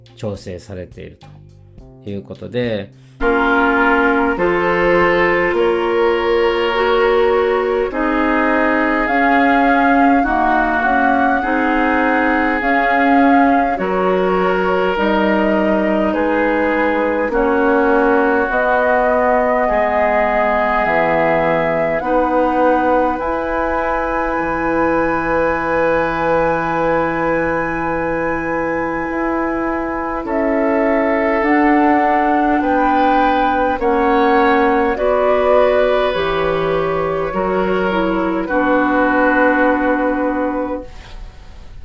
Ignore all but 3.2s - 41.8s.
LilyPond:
<<
  \new Staff \with { instrumentName = "flute" } { \time 4/4 \tempo 4 = 51 ais'4 c''4 cis''2 | dis''4 f''4 fis''2 | f''4 cis''4 dis''4 b'4 | cis''4 dis''2 e''4 |
fis''4 gis''2.~ | gis''2. e''4 | fis''4 g''4 fis''4 d''4 | cis''2 b'2 | }
  \new Staff \with { instrumentName = "oboe" } { \time 4/4 f'4 a'4 ais'2 | gis'2 fis'4 gis'4~ | gis'4 ais'2 gis'4 | fis'2 gis'2 |
b'1~ | b'2. a'4~ | a'4 b'4 cis''4 b'4~ | b'4 ais'4 fis'2 | }
  \new Staff \with { instrumentName = "clarinet" } { \time 4/4 cis'4 f'2 fis'4 | dis'4 cis'4 ais4 dis'4 | cis'4 fis'4 dis'2 | cis'4 b2. |
dis'4 e'2.~ | e'1 | d'2 cis'4 fis'4 | g'4 fis'8 e'8 d'2 | }
  \new Staff \with { instrumentName = "bassoon" } { \time 4/4 ais4 f4 ais2 | c'4 cis'4 dis'8 cis'8 c'4 | cis'4 fis4 g4 gis4 | ais4 b4 gis4 e4 |
b4 e'4 e2~ | e2 e'4 cis'4 | d'4 b4 ais4 b4 | e4 fis4 b2 | }
>>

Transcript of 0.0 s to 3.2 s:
調整されているということで、